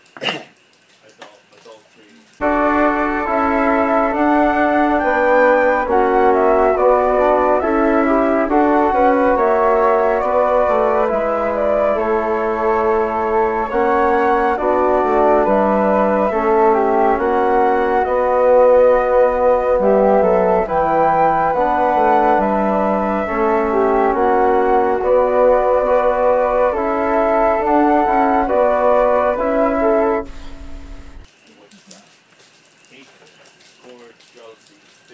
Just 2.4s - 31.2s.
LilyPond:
<<
  \new Staff \with { instrumentName = "flute" } { \time 4/4 \tempo 4 = 69 d''4 e''4 fis''4 g''4 | fis''8 e''8 d''4 e''4 fis''4 | e''4 d''4 e''8 d''8 cis''4~ | cis''4 fis''4 d''4 e''4~ |
e''4 fis''4 dis''2 | e''4 g''4 fis''4 e''4~ | e''4 fis''4 d''2 | e''4 fis''4 d''4 e''4 | }
  \new Staff \with { instrumentName = "flute" } { \time 4/4 a'2. b'4 | fis'2 e'4 a'8 b'8 | cis''4 b'2 a'4~ | a'4 cis''4 fis'4 b'4 |
a'8 g'8 fis'2. | g'8 a'8 b'2. | a'8 g'8 fis'2 b'4 | a'2 b'4. a'8 | }
  \new Staff \with { instrumentName = "trombone" } { \time 4/4 fis'4 e'4 d'2 | cis'4 b8 d'8 a'8 g'8 fis'4~ | fis'2 e'2~ | e'4 cis'4 d'2 |
cis'2 b2~ | b4 e'4 d'2 | cis'2 b4 fis'4 | e'4 d'8 e'8 fis'4 e'4 | }
  \new Staff \with { instrumentName = "bassoon" } { \time 4/4 d'4 cis'4 d'4 b4 | ais4 b4 cis'4 d'8 cis'8 | ais4 b8 a8 gis4 a4~ | a4 ais4 b8 a8 g4 |
a4 ais4 b2 | g8 fis8 e4 b8 a8 g4 | a4 ais4 b2 | cis'4 d'8 cis'8 b4 cis'4 | }
>>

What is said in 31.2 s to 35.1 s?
and witchcraft. Hatred, discord, jealousy,